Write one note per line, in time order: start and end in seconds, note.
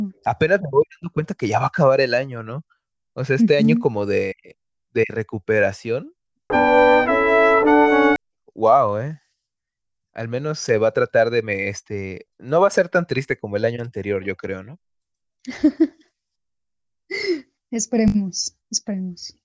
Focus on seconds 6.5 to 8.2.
6.50 7.08 B3
6.50 7.05 D4
6.50 7.06 B4
6.50 7.07 G5
7.05 7.61 C#4
7.05 7.61 E4
7.05 8.16 A4
7.05 7.63 E5
7.61 8.16 D4
7.61 7.90 D4
7.61 8.16 F#5
7.90 8.16 C#4